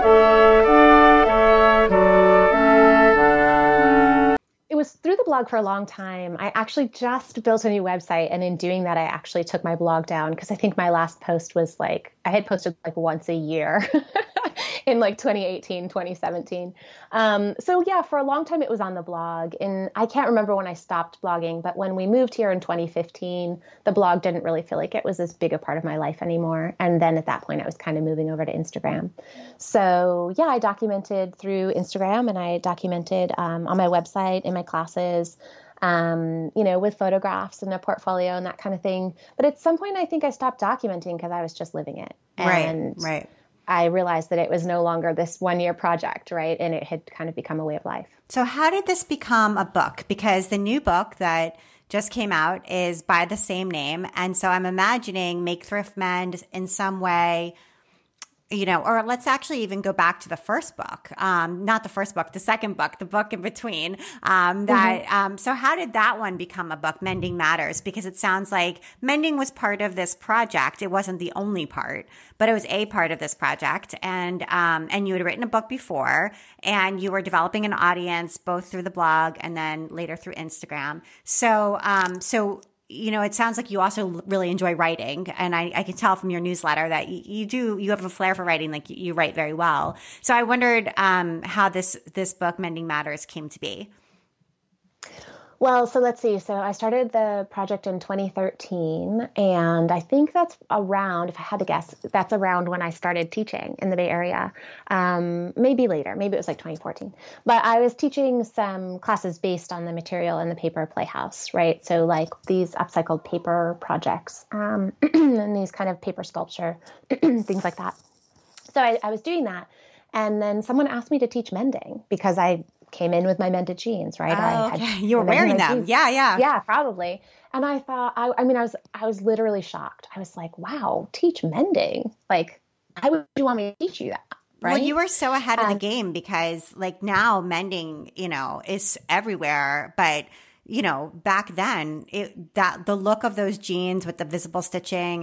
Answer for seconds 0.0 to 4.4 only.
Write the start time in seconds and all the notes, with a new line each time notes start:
0.00 A3 A4 C#5 E5
0.63 D4 D5 F#5
1.24 A3 C#5 E5
1.88 F#3 F#4 A4 D5
2.50 A3 C#4 E5
3.13 D3 D4 F#5
3.76 C#4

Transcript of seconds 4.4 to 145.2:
It was through the blog for a long time. I actually just built a new website, and in doing that, I actually took my blog down because I think my last post was like I had posted like once a year in like 2018, 2017. Um, so yeah, for a long time it was on the blog, and I can't remember when I stopped blogging, but when we moved here in 2015, the blog didn't really feel like it was as big a part of my life anymore. And then at that point, I was kind of moving over to Instagram. So yeah, I documented through Instagram, and I documented um, on my website in my classes um, you know, with photographs and a portfolio and that kind of thing. But at some point, I think I stopped documenting because I was just living it. And right, right. I realized that it was no longer this one year project, right? And it had kind of become a way of life. So, how did this become a book? Because the new book that just came out is by the same name. And so I'm imagining Make Thrift Mend in some way you know, or let's actually even go back to the first book, um, not the first book, the second book, the book in between. Um, that, mm-hmm. um, so how did that one become a book, Mending Matters? Because it sounds like mending was part of this project. It wasn't the only part, but it was a part of this project. And, um, and you had written a book before and you were developing an audience both through the blog and then later through Instagram. So, um, so you know, it sounds like you also really enjoy writing. And I, I can tell from your newsletter that you, you, do, you have a flair for writing, like you, you write very well. So I wondered um, how this, this book, Mending Matters, came to be. Well, so let's see. So I started the project in 2013, and I think that's around, if I had to guess, that's around when I started teaching in the Bay Area. Um, maybe later, maybe it was like 2014. But I was teaching some classes based on the material in the paper playhouse, right? So, like these upcycled paper projects um, and these kind of paper sculpture, things like that. So I, I was doing that. And then someone asked me to teach mending because I came in with my mended jeans, right? Oh, okay. you were wearing them. Jeans. Yeah, yeah. Yeah, probably. And I thought, I, I mean, I was, I was literally shocked. I was like, wow, teach mending. Like, how would you want me to teach you that? Right? Well, you were so ahead of the um, game because like now mending, you know, is everywhere, but you know, back then, it that the look of those jeans with the visible stitching